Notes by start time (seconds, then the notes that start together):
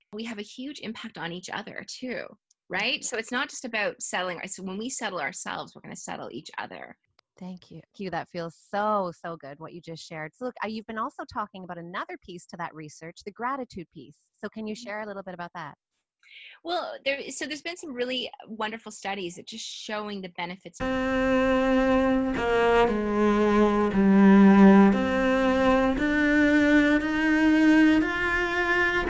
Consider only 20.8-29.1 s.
20.80 C4
22.37 A#3
22.87 G#3
23.93 G3
24.92 C4
25.97 D4
27.00 D#4
28.01 F4